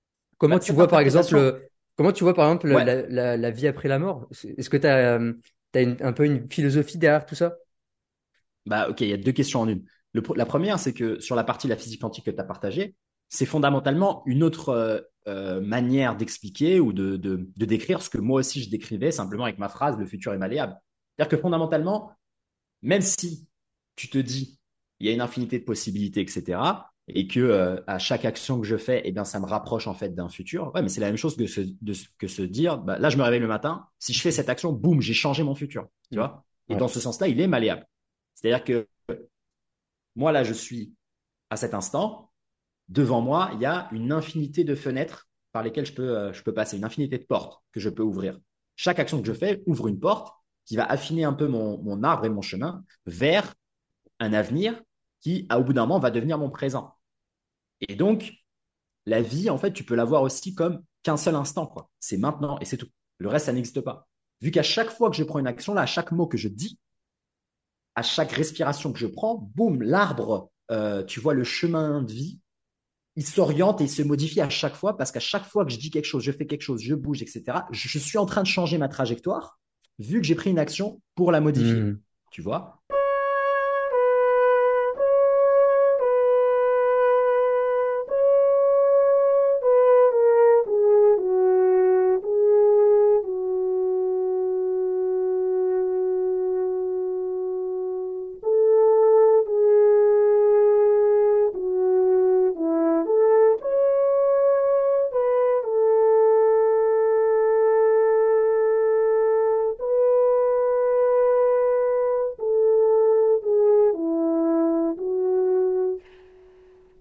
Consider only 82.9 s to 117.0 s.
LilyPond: \new Staff \with { instrumentName = "horn" } { \time 4/4 \tempo 4 = 58 cis''4 b'4 cis''4 b'4~ | b'4 cis''4. b'8 ais'8 gis'8 | fis'4 gis'4 fis'2~ | fis'2. a'4 |
gis'2 fis'4 e'8 a'8 | cis''4. b'8 a'2~ | a'2 b'2~ | b'8 a'4 gis'8 e'4 fis'4 | }